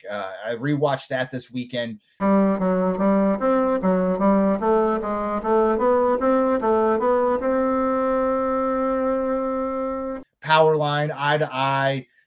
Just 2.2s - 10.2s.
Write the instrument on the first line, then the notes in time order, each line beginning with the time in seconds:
bassoon
2.20 G3
2.59 F#3
2.98 G3
3.39 C4
3.81 F#3
4.18 G3
4.60 A3
5.01 G#3
5.42 A3
5.78 B3
6.20 C4
6.61 A3
6.99 B3
7.39 C4